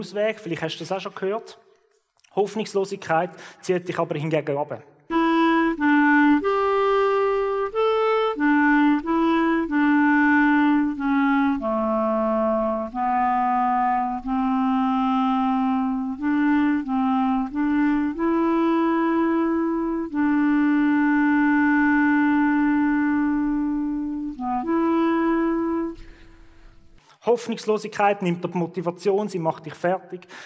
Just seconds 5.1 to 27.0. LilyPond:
\new Staff \with { instrumentName = "clarinet" } { \time 4/4 \tempo 4 = 92 e'4 d'4 g'2 | a'4 d'4 e'4 d'4~ | d'4 cis'4 a2 | b2 c'2~ |
c'4 d'4 c'4 d'4 | e'2. d'4~ | d'1~ | d'4. b8 e'2 | }